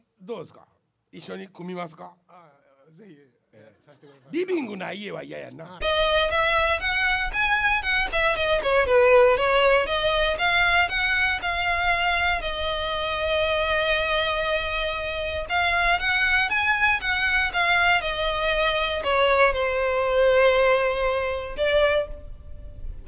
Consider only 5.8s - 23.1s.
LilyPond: \new Staff \with { instrumentName = "violin" } { \time 4/4 \tempo 4 = 118 dis''4 e''4 fis''4 gis''4 | fis''8 e''8 dis''8 cis''8 b'4 cis''4 | dis''4 f''4 fis''4 f''4~ | f''4 dis''2.~ |
dis''2. f''4 | fis''4 gis''4 fis''4 f''4 | dis''2 cis''4 c''4~ | c''2. d''4 | }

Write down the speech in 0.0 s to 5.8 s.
どうですか？一緒に組みますか？ぜひ、リビングない家は嫌やんな。